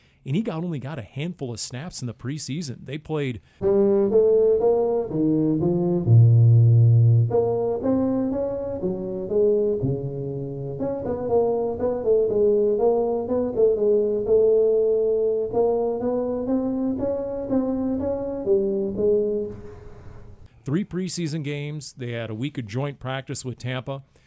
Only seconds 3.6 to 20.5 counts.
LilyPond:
\new Staff \with { instrumentName = "tuba" } { \time 4/4 \tempo 4 = 121 g4 a4 ais4 dis4 | f4 ais,2~ ais,8 ais8~ | ais8 c'4 cis'4 fis4 gis8~ | gis8 cis2 cis'8 b8 ais8~ |
ais8 b8 a8 gis4 ais4 b8 | a8 gis4 a2~ a8 | ais4 b4 c'4 cis'4 | c'4 cis'4 g4 gis4 | }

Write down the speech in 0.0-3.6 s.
and he got only got a handful of snaps in the preseason. They played